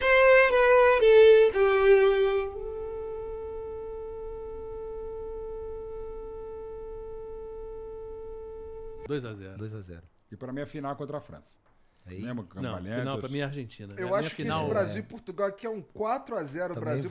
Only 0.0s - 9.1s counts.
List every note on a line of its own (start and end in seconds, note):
0.01 0.50 C5
0.50 1.00 B4
1.00 1.50 A4
1.53 2.54 G4
2.54 9.06 A4